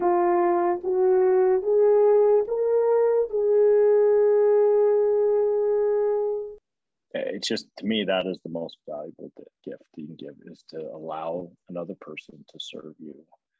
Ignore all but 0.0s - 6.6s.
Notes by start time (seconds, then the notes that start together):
0.00 F4
0.83 F#4
1.62 G#4
2.47 A#4
3.30 G#4